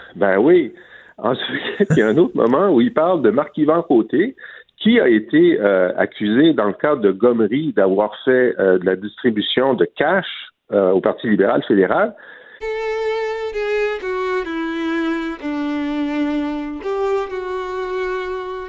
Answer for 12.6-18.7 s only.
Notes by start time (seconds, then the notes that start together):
12.60 A4
13.52 G#4
14.02 F#4
14.45 E4
15.40 D4
16.83 G4
17.30 F#4